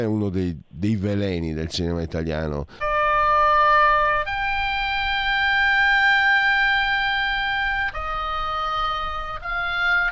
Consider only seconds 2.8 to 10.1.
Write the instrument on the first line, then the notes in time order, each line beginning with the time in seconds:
oboe
2.80 D5
4.26 G5
7.93 D#5
9.42 F5